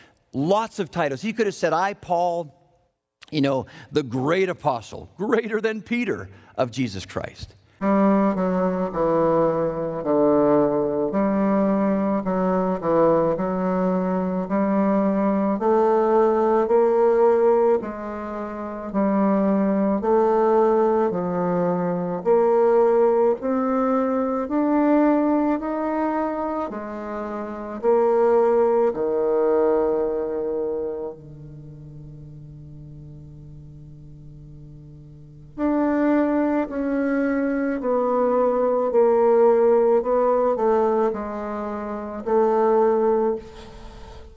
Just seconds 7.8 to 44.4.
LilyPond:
\new Staff \with { instrumentName = "bassoon" } { \time 4/4 \tempo 4 = 54 g8 fis8 e4 d4 g4 | fis8 e8 fis4 g4 a4 | ais4 gis4 g4 a4 | f4 ais4 c'4 d'4 |
dis'4 gis4 ais4 dis4~ | dis4 d2.~ | d4 d'4 cis'4 b4 | ais4 b8 a8 gis4 a4 | }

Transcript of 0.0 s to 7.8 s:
lots of titles. He could have said, I, Paul, you know, the great apostle, greater than Peter of Jesus Christ.